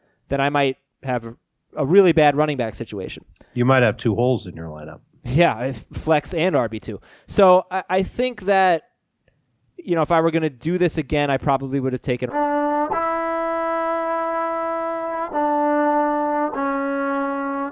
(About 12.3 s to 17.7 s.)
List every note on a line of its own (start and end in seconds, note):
12.30 12.90 D4
12.92 15.32 E4
15.32 16.52 D4
16.54 17.72 C#4